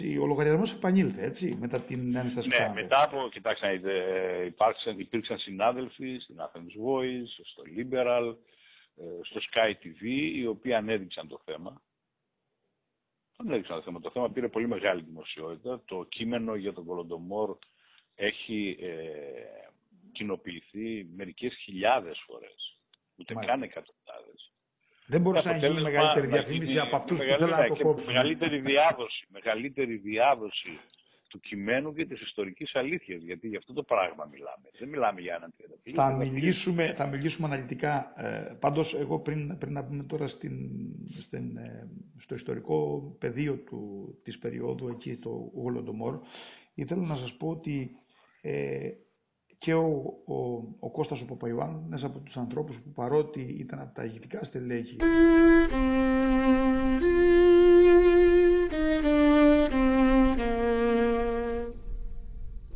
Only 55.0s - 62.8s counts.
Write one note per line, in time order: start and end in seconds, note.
55.00 55.67 E4
55.70 57.01 C4
57.01 58.70 F4
58.71 59.02 D#4
59.02 59.69 D4
59.70 60.37 C4
60.37 61.72 A#3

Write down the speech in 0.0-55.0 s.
ο λογαριασμός επανήλθε, έτσι, μετά την ένσταση Ναι, μετά από, κοιτάξτε, υπήρξαν, υπήρξαν συνάδελφοι στην Athens Voice, στο Liberal, ε, στο Sky TV, οι οποίοι ανέδειξαν το θέμα δεν έδειξαν το θέμα. Το θέμα πήρε πολύ μεγάλη δημοσιότητα. Το κείμενο για τον Κολοντομόρ έχει ε, κοινοποιηθεί μερικές χιλιάδες φορές. Ούτε Μάλιστα. καν εκατοντάδες. Δεν μπορούσε να γίνει μεγαλύτερη διαφήμιση από αυτούς που θέλουν να το κόψουν. Μεγαλύτερη διάδοση, μεγαλύτερη διάδοση του κειμένου και της ιστορικής αλήθειας, γιατί για αυτό το πράγμα μιλάμε. Δεν μιλάμε για έναν θα μιλήσουμε, θα μιλήσουμε αναλυτικά. Ε, πάντως, εγώ πριν, πριν να πούμε τώρα στην, στην, ε, στο ιστορικό πεδίο του, της περίοδου εκεί, το Γολοντομόρ, ήθελα να σας πω ότι ε, και ο, ο, ο Κώστας ο Παπαϊωάννου, ένας από τους ανθρώπους που παρότι ήταν από τα ηγετικά στελέχη